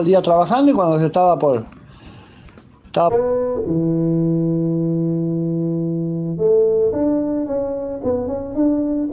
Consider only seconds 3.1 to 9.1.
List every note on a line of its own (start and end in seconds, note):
3.10 3.61 B3
3.66 6.37 E3
6.37 6.91 A3
6.92 7.45 D4
7.45 8.00 C#4
8.03 8.27 B3
8.27 8.54 C#4
8.54 9.09 D4